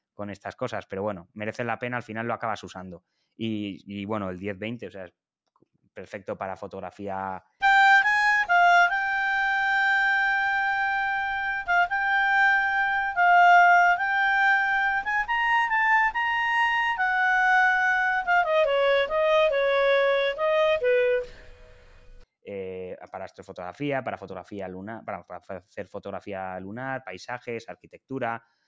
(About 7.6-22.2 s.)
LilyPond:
\new Staff \with { instrumentName = "clarinet" } { \time 4/4 \tempo 4 = 141 g''4 gis''4 f''4 g''4~ | g''1~ | g''4. f''8 g''2~ | g''4 f''2 g''4~ |
g''4. gis''8 ais''4 a''4 | ais''2 fis''2~ | fis''4 f''8 dis''8 cis''4 dis''4 | cis''2 dis''4 b'4 | }